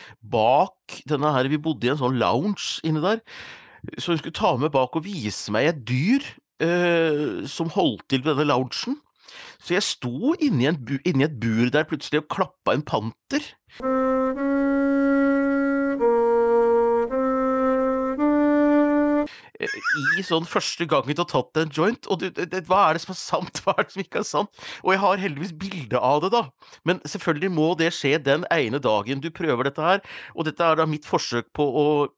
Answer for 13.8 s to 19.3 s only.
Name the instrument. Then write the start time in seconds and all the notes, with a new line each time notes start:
bassoon
13.80 C4
14.34 C#4
15.99 A#3
17.08 C4
18.17 D4